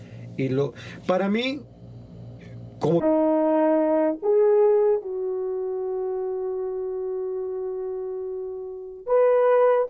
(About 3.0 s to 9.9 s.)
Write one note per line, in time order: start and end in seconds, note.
3.00 4.18 D#4
4.22 5.01 G#4
5.01 9.06 F#4
9.06 9.87 B4